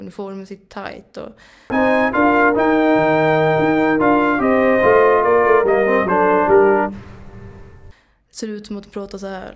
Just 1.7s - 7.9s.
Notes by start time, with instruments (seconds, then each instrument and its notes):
1.70 tuba C4, trombone D#4, horn C5, trumpet G#5
2.12 tuba D4, trombone F4, horn A#4, trumpet F5
2.54 trombone D#4, tuba D#4, trumpet G5
2.95 tuba D#3
3.58 tuba D#4
3.99 tuba D4, trombone F4, trumpet F5
4.38 tuba C4, trombone G4, horn C5, trumpet D#5
4.82 tuba A3, trombone F4
5.22 tuba A#3, horn A#4, trumpet D5
5.44 tuba A3
5.64 tuba G3, trombone A#3, trumpet D#5
5.85 trombone C4
6.04 tuba F#3, trombone D4, horn A4, trumpet C5
6.47 tuba G3, horn G4, trumpet A#4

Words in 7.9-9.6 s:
ser ut som att prata så här.